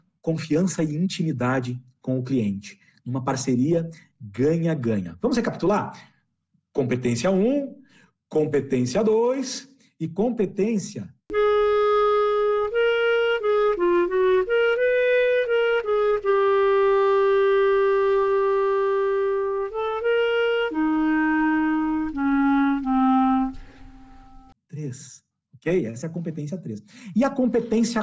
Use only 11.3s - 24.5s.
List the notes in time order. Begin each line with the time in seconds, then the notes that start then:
11.30 G#4
12.70 A#4
13.40 G#4
13.76 F4
14.07 F#4
14.46 A#4
14.77 B4
15.46 A#4
15.83 G#4
16.22 G4
19.70 A4
20.01 A#4
20.71 D#4
22.12 C#4
22.81 C4